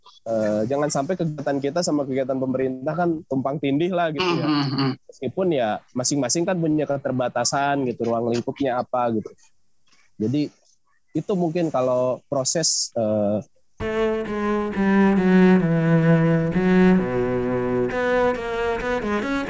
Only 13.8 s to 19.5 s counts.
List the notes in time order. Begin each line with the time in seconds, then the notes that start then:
13.80 A3
14.26 G#3
14.75 G3
15.17 F#3
15.60 E3
16.54 F#3
16.99 B2
17.91 B3
18.35 A#3
18.81 B3
19.02 G#3
19.22 C#4